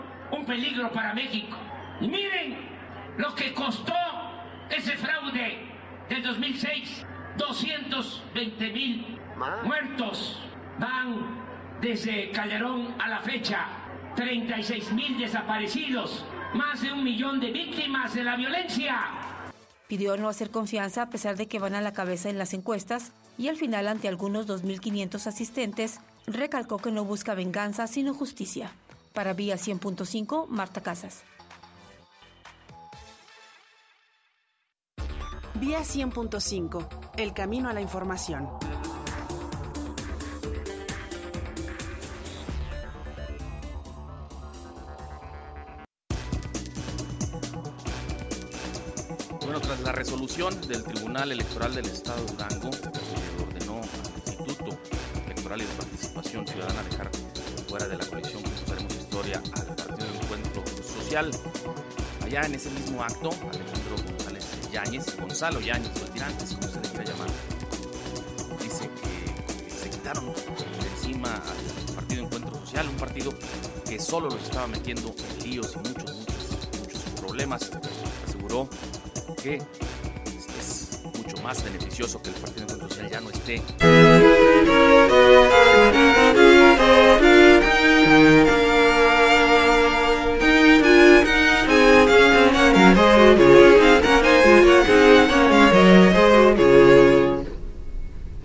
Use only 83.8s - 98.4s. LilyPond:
<<
  \new Staff \with { instrumentName = "violin" } { \time 4/4 \tempo 4 = 141 e''4 b'4 cis''4 dis''4 | f''4 fis''4 f''4 dis''4 | f''4 g''2 f''4~ | f''2.~ f''8 g''8~ |
g''8 gis''4 fis''4 gis''4 f''8~ | f''8 fis''8 f''8 dis''4 cis''4 f''8 | fis''8 gis''4 fis''2 f''8 | dis''2 cis''2 | }
  \new Staff \with { instrumentName = "violin" } { \time 4/4 gis'2 ais'4 b'4~ | b'4 ais'4 gis'8 ais'8 c''4 | ais'1~ | ais'1~ |
ais'2~ ais'8 gis'4.~ | gis'8 cis''8 ais'8 c''4 gis'4. | ais'8 c''4 cis''8 gis'4 cis''4~ | cis''4 c''4 gis'2 | }
  \new Staff \with { instrumentName = "viola" } { \time 4/4 b4 e'2 fis'4 | gis'4 cis'8 dis'8 f'4 gis'4 | f'4 dis'2 d'4~ | d'2.~ d'8 dis'8~ |
dis'8 f'4 dis'2 cis'8~ | cis'4. gis'8 fis'8 f'4 dis'8 | cis'8 dis'8 f'4 dis'4 cis'4 | ais'4 gis'8 fis'8 f'2 | }
  \new Staff \with { instrumentName = "cello" } { \time 4/4 e4 e'8 dis'8 cis'4 b4 | ais8 gis8 ais8 c'8 cis'4 c'4 | d'4 dis'4 dis4 ais4~ | ais2.~ ais8 dis'8~ |
dis'8 d'4 dis'4 c'4 cis'8 | c'8 ais8 fis8 gis4 cis8 cis'8 c'8 | ais4 gis8 ais8 c'4 ais8 gis8 | fis4 gis4 cis2 | }
>>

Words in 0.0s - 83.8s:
un peligro para México. Y miren lo que costó ese fraude del 2006, 220 mil muertos. Van desde Calderón a la fecha, 36 mil desaparecidos, más de un millón de víctimas de la violencia. Pidió no hacer confianza a pesar de que van a la cabeza en las encuestas y al final ante algunos 2.500 asistentes recalcó que no busca venganza sino justicia. Para Vía 100.5, Marta Casas. Vía 100.5, el camino a la información. Resolución del Tribunal Electoral del Estado de Durango, ordenó al Instituto Electoral y de Participación Ciudadana dejar fuera de la coalición Conquistaremos Historia al Partido de Encuentro Social. Allá en ese mismo acto, Alejandro González Yáñez, Gonzalo Yáñez, o el tirantes, se le dice que se quitaron de encima al Partido Encuentro Social, un partido que solo los estaba metiendo en líos y muchos, muchos, muchos problemas. Aseguró que más beneficioso que el Partido Social ya no esté